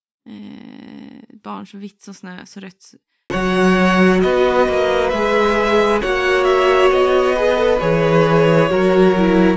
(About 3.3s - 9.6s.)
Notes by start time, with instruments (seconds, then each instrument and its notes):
3.30 cello F#3, viola F#4, violin C#5 F#5
4.21 cello B3, violin B4 D#5
4.67 cello A#3
5.09 cello G#3, viola G#4, violin E5
6.01 cello A#3, viola F#4, violin C#5 F#5
6.44 violin E5
6.91 cello B3, violin D#5
7.35 viola G#4, violin B4
7.56 viola A4
7.79 cello E3, viola G#4, violin C#5
8.69 cello F#3, viola F#4, violin A#4
9.18 viola E4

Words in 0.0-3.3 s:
eh, barn så vitt som snö, så rött